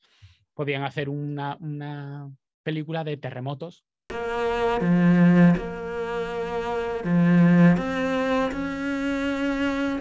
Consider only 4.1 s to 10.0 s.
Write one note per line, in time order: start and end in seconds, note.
4.10 4.80 A#3
4.80 5.54 F3
5.57 7.03 A#3
7.03 7.77 F3
7.77 8.51 C4
8.51 9.99 C#4